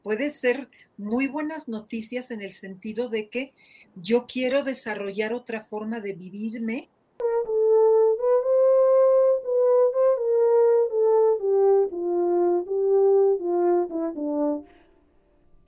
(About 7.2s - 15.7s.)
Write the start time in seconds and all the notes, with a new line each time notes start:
7.20 A#4
7.45 A4
8.18 B4
8.42 C5
9.43 B4
9.93 C5
10.17 A#4
10.89 A4
11.39 G4
11.91 F4
12.66 G4
13.39 F4
13.89 E4
14.15 D4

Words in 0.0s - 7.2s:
puede ser muy buenas noticias en el sentido de que yo quiero desarrollar otra forma de vivirme